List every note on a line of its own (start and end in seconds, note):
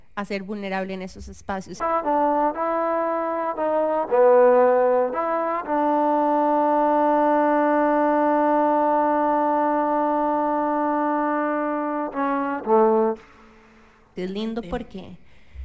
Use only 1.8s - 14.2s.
1.80 2.04 E4
2.04 2.54 D4
2.54 3.56 E4
3.56 4.07 D#4
4.10 5.12 B3
5.12 5.64 E4
5.65 12.11 D4
12.12 12.64 C#4
12.64 13.16 A3